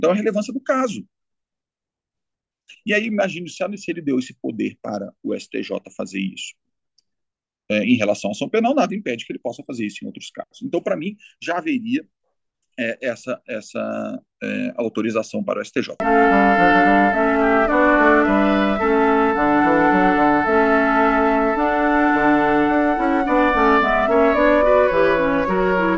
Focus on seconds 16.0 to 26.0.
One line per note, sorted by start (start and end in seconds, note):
16.00 16.29 A3
16.00 16.55 C#4
16.00 17.39 A4
16.00 17.13 F5
16.30 16.57 G3
16.55 16.71 F3
16.55 17.11 D4
16.73 16.84 F#3
16.84 17.12 G3
17.11 17.68 A3
17.11 17.65 C#4
17.11 17.67 E5
17.40 17.68 G4
17.65 17.97 B3
17.65 18.76 D4
17.65 18.25 F#4
17.65 18.22 D5
17.97 18.25 A3
18.22 18.79 G3
18.22 18.79 B4
18.22 19.34 E5
18.79 19.35 A3
18.79 19.34 C#4
18.79 23.23 A4
19.34 19.62 D3
19.34 20.46 D4
19.34 20.45 F#5
19.62 19.90 E3
19.91 20.15 F#3
20.15 20.43 D3
20.45 21.55 A3
20.45 21.55 C#4
20.45 21.56 E5
21.55 22.10 D4
21.55 22.94 D4
21.55 23.80 F#5
22.13 22.68 D3
22.68 22.96 D4
22.95 23.26 C#4
22.95 23.23 E4
23.24 23.54 B3
23.24 23.52 D4
23.24 24.09 D5
23.53 23.81 A3
23.53 23.80 C#4
23.80 24.07 G#3
23.80 24.07 B3
23.80 24.34 E5
24.07 24.34 A#3
24.07 24.34 C#4
24.07 24.64 C#5
24.34 24.89 B3
24.34 24.62 D4
24.34 24.87 D5
24.62 24.90 F#4
24.62 25.48 B4
24.87 25.46 E3
24.87 25.17 G4
24.87 25.97 C#5
25.17 25.45 C#4
25.47 25.97 F#3
25.47 25.75 F#4
25.47 25.97 A#4
25.77 25.97 E4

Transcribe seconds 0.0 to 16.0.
Então, é a relevância do caso. E aí, imagine se ele deu esse poder para o STJ fazer isso. É, em relação à ação penal, nada impede que ele possa fazer isso em outros casos. Então, para mim, já haveria é, essa, essa é, autorização para o STJ.